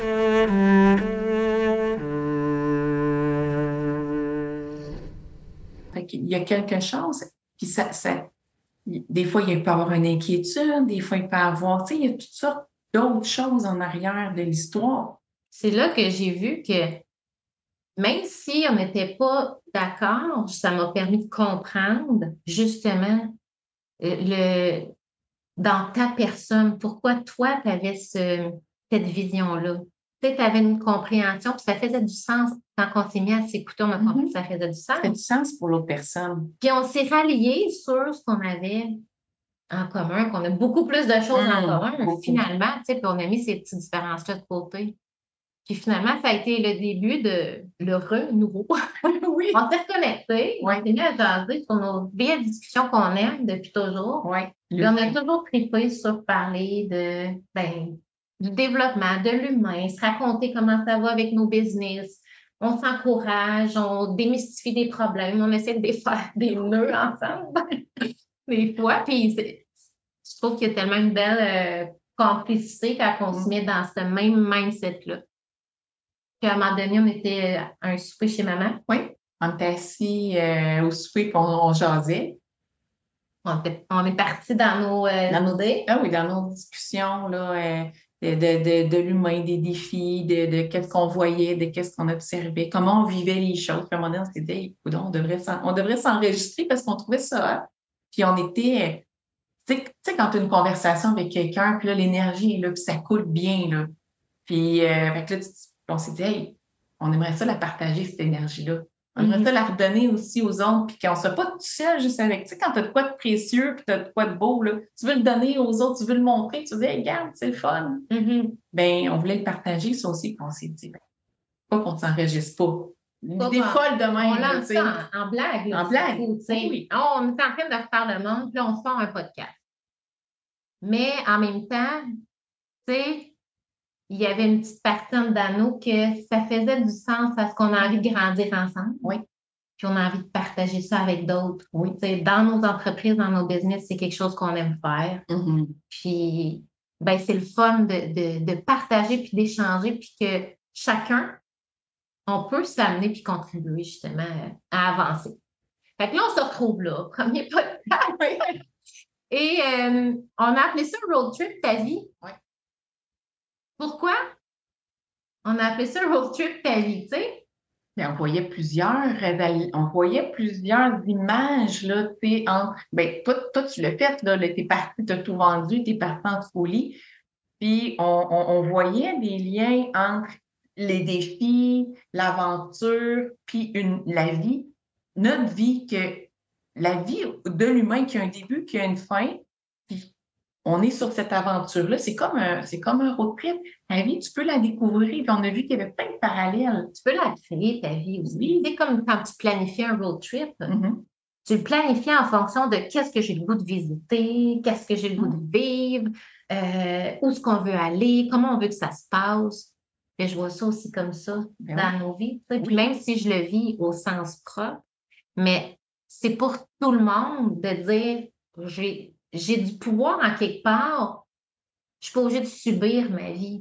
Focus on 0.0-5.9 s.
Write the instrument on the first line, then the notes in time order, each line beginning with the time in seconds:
cello
0.00 A3
0.48 G3
0.99 A3
1.97 D3